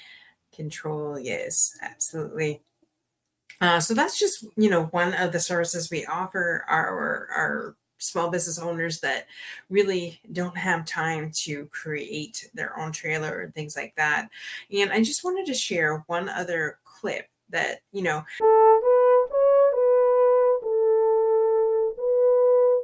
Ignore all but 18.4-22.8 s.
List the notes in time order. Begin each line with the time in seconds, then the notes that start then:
18.40 A4
18.82 B4
19.30 C#5
19.72 B4
20.62 A4
21.97 B4